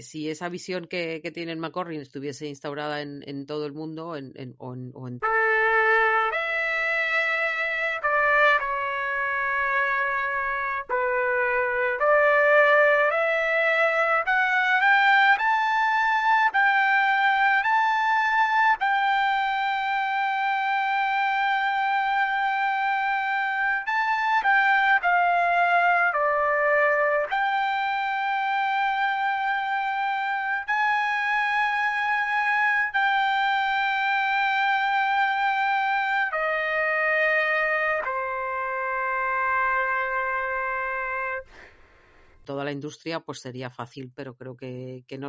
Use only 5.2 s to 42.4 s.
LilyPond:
\new Staff \with { instrumentName = "trumpet" } { \time 4/4 \tempo 4 = 53 a'4 e''4. d''8 cis''4~ | cis''4 b'4 d''4 e''4 | fis''8 g''8 a''4 g''4 a''4 | g''1~ |
g''8 a''8 g''8 f''4 d''4 g''8~ | g''2~ g''8 gis''4.~ | gis''8 g''2. dis''8~ | dis''4 c''2. | }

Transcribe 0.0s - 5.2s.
si esa visión que, que tiene McCorrin estuviese instaurada en, en todo el mundo en, en, o, en, o, en,